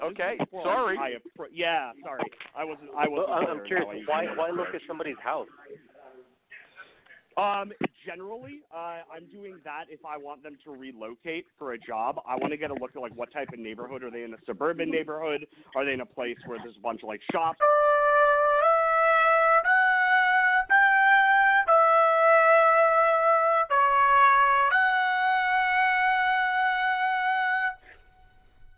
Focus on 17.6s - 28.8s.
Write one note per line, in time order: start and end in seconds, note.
17.60 18.61 D5
18.61 19.63 E5
19.64 20.66 F#5
20.69 21.66 G5
21.66 23.69 E5
23.69 24.70 C#5
24.70 27.76 F#5